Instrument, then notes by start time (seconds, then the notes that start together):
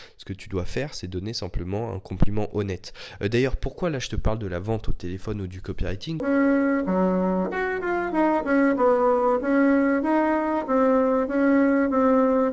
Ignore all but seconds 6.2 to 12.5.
bassoon
6.20 C#4
6.86 F#3
7.51 F#4
7.80 F4
8.12 D#4
8.44 C#4
8.76 B3
9.41 C#4
10.02 D#4
10.66 C4
11.27 C#4
11.90 C4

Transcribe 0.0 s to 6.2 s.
Ce que tu dois faire c'est donner simplement un compliment honnête. Euh, d'ailleurs pourquoi là je te parle de la vente au téléphone ou du copywriting?